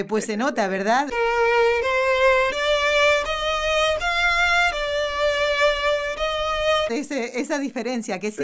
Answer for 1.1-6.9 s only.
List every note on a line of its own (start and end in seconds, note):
1.10 1.82 A#4
1.82 2.51 C5
2.51 3.24 D5
3.25 3.97 D#5
4.00 4.71 F5
4.71 6.16 D5
6.16 6.89 D#5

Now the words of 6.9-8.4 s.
Ese, esa diferencia que sí.